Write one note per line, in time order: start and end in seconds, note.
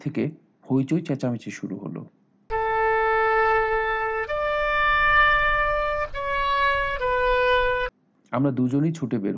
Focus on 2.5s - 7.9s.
2.50 4.27 A4
4.27 6.06 D5
6.13 6.99 C#5
6.99 7.89 B4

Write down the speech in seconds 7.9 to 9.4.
আমরা দুজনেই ছুটে বের